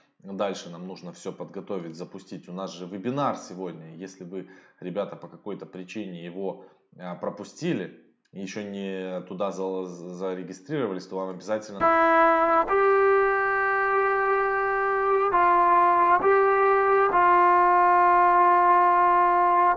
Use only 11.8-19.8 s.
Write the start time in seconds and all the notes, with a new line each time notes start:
11.80 E4
12.68 G4
15.31 F4
16.22 G4
17.12 F4